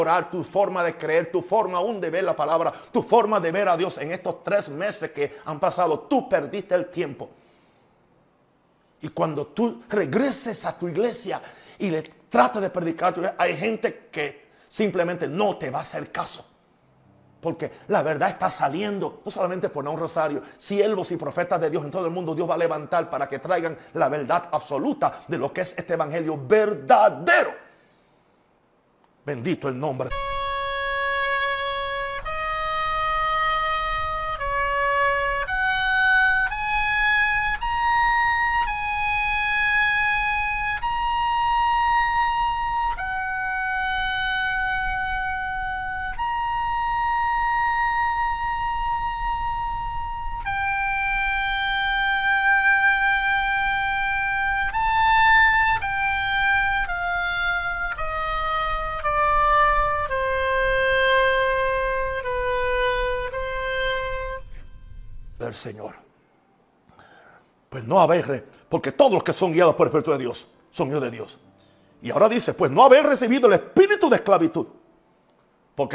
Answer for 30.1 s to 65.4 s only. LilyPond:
\new Staff \with { instrumentName = "oboe" } { \time 4/4 \tempo 4 = 56 cis''2 dis''2 | cis''4 fis''4 gis''4 ais''4 | gis''2 ais''2 | fis''2. ais''4~ |
ais''2. g''4~ | g''2. a''4 | g''4 f''4 dis''4 d''4 | c''2 b'4 c''4 | }